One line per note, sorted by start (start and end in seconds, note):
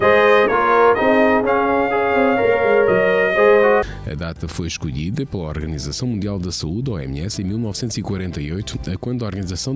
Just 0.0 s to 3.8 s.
0.00 0.47 G#3
0.00 0.49 G#4
0.00 0.47 C5
0.00 0.47 D#5
0.47 0.96 A#3
0.47 0.96 F4
0.47 0.95 A#4
0.47 0.94 C#5
0.94 1.43 C4
0.94 1.43 D#4
0.94 1.91 G#4
0.94 1.42 D#5
1.43 2.15 C#4
1.43 1.90 C#4
1.43 2.86 F5
1.90 2.36 G#4
1.90 3.34 C#5
2.15 2.39 C4
2.36 3.32 A#4
2.43 2.63 A#3
2.63 2.87 G#3
2.86 3.36 F#3
2.86 3.82 D#5
3.34 3.83 G#3
3.34 3.60 G#4
3.34 3.82 C5
3.62 3.83 F#4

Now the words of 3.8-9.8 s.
A data foi escolhida pela Organização Mundial da Saúde, OMS, em 1948, quando a organização